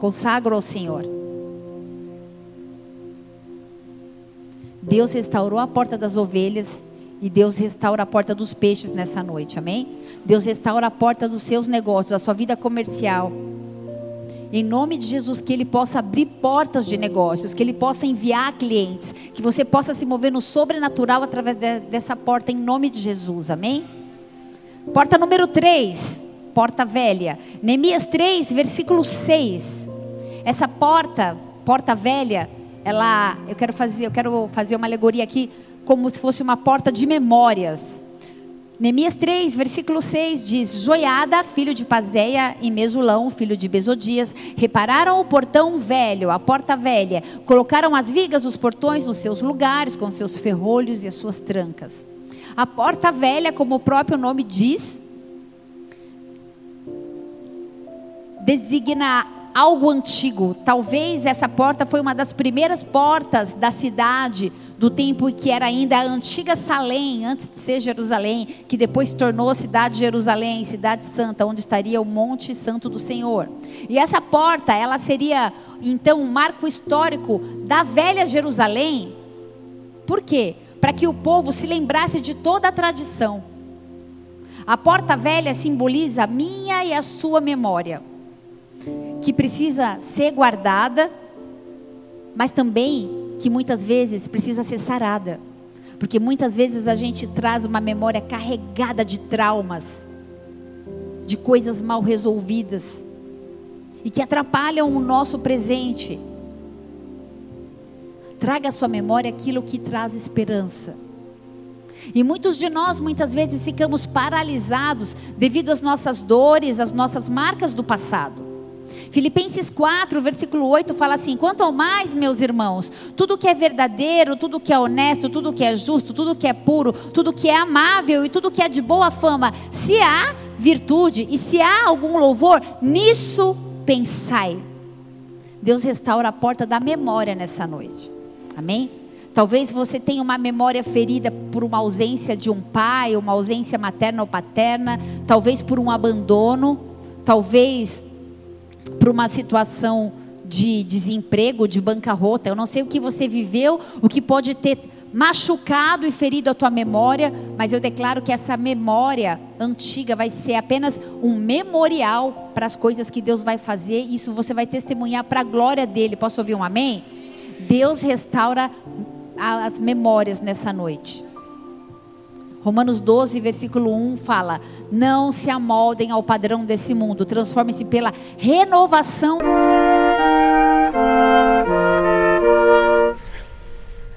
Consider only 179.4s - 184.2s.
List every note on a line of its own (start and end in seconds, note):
179.40 180.14 D4
179.40 180.16 F4
179.40 180.91 A#4
179.40 180.17 F5
180.16 180.90 D#4
180.16 180.91 D#4
180.16 180.91 G5
180.91 181.66 A3
180.91 181.64 C4
180.91 181.63 C5
180.91 181.66 F5
181.63 182.39 F3
181.63 183.13 F4
181.63 182.00 A#4
181.63 182.39 D#5
182.03 182.40 A4
182.39 183.13 A#3
182.39 183.16 A#4
182.39 183.13 D5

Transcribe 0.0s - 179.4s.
consagro ao Senhor. Deus restaurou a porta das ovelhas e Deus restaura a porta dos peixes nessa noite, amém? Deus restaura a porta dos seus negócios, da sua vida comercial. Em nome de Jesus, que Ele possa abrir portas de negócios, que Ele possa enviar clientes, que você possa se mover no sobrenatural através de, dessa porta, em nome de Jesus, amém? Porta número 3, porta velha. Neemias 3, versículo 6. Essa porta, porta velha, ela, eu quero fazer, eu quero fazer uma alegoria aqui, como se fosse uma porta de memórias. Neemias 3, versículo 6 diz: Joiada, filho de Pazéia, e Mesulão, filho de Besodias, repararam o portão velho, a porta velha, colocaram as vigas dos portões nos seus lugares, com seus ferrolhos e as suas trancas. A porta velha, como o próprio nome diz, designa algo antigo. Talvez essa porta foi uma das primeiras portas da cidade do tempo que era ainda a antiga Salém, antes de ser Jerusalém, que depois se tornou cidade de Jerusalém, cidade santa, onde estaria o Monte Santo do Senhor. E essa porta, ela seria então um marco histórico da velha Jerusalém. Por quê? Para que o povo se lembrasse de toda a tradição. A porta velha simboliza a minha e a sua memória, que precisa ser guardada, mas também que muitas vezes precisa ser sarada. Porque muitas vezes a gente traz uma memória carregada de traumas, de coisas mal resolvidas, e que atrapalham o nosso presente. Traga à sua memória aquilo que traz esperança. E muitos de nós, muitas vezes, ficamos paralisados devido às nossas dores, às nossas marcas do passado. Filipenses 4, versículo 8 fala assim: Quanto ao mais, meus irmãos, tudo que é verdadeiro, tudo que é honesto, tudo que é justo, tudo que é puro, tudo que é amável e tudo que é de boa fama, se há virtude e se há algum louvor, nisso pensai. Deus restaura a porta da memória nessa noite. Amém? Talvez você tenha uma memória ferida por uma ausência de um pai, uma ausência materna ou paterna, talvez por um abandono, talvez para uma situação de desemprego, de bancarrota. Eu não sei o que você viveu, o que pode ter machucado e ferido a tua memória, mas eu declaro que essa memória antiga vai ser apenas um memorial para as coisas que Deus vai fazer. Isso você vai testemunhar para a glória dele. Posso ouvir um amém? Deus restaura as memórias nessa noite. Romanos 12, versículo 1 fala: Não se amoldem ao padrão desse mundo, transformem-se pela renovação